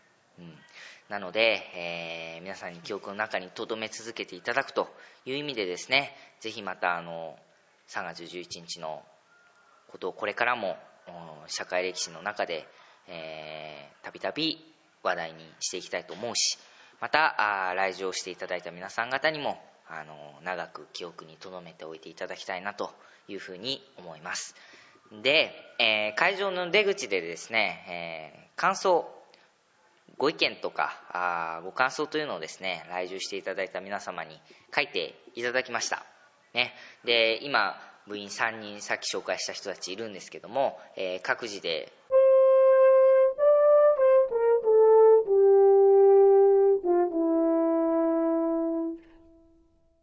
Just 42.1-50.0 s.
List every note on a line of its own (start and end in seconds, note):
42.10 43.35 C5
43.38 43.97 D5
43.97 44.28 C5
44.31 44.62 A#4
44.63 45.25 A4
45.25 46.82 G4
46.83 47.10 F4
47.10 48.98 E4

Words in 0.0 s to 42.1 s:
う、うん、なので、えー、皆さんに記憶の中に留め続けていただくという意味でですねぜひまたあの 3月11日の ことをこれからも社会歴史の中でたびたび話題にしていきたいと思うしまた来場していただいた皆さん方にもあの長く記憶に留めておいていただきたいなというふうに思います。で、えー、会場の出口でですね、えー、感想ご意見とかあご感想というのをですね来場していただいた皆様に書いていただきましたねで今 部員3人さっき紹介した人たちいるんですけども、えー、各自で